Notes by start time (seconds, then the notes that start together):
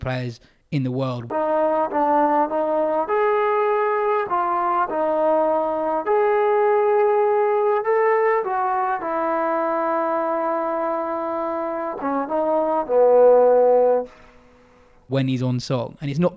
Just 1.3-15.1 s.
1.30 D#4
1.90 D4
2.49 D#4
3.08 G#4
4.29 F4
4.89 D#4
6.05 G#4
7.83 A4
8.43 F#4
9.00 E4
12.00 C#4
12.28 D#4
12.86 B3